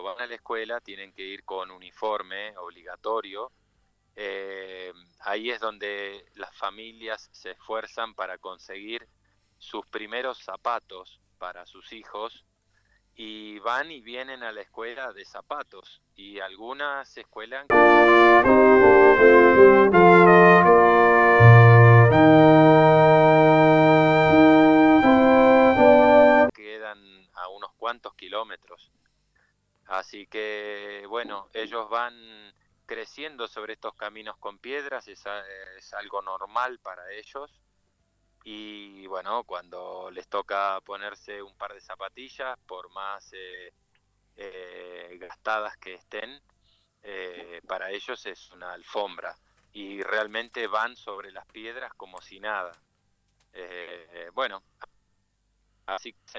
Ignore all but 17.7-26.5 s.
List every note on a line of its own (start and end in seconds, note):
17.70 18.44 A#3
17.70 18.06 D4
17.70 18.43 F4
17.70 18.43 D5
18.06 18.43 F4
18.44 18.81 C4
18.44 18.79 D#4
18.44 19.18 G4
18.44 19.90 C5
18.79 19.17 A#3
18.79 19.16 D4
19.17 19.54 A3
19.17 19.91 C4
19.17 19.55 F4
19.55 19.92 G3
19.55 19.91 G4
19.91 20.65 F3
19.91 22.09 F4
19.91 20.64 A4
19.91 20.26 F5
20.26 20.62 D#5
20.64 21.38 A#3
20.64 25.04 A#4
20.64 22.11 D5
21.38 22.10 A#2
22.09 24.28 D#3
22.09 25.02 D#4
22.09 26.50 G5
24.28 25.01 D#4
25.02 25.75 C4
25.02 25.75 E4
25.02 25.77 C5
25.75 26.50 B3
25.75 26.48 D4
25.75 26.50 D5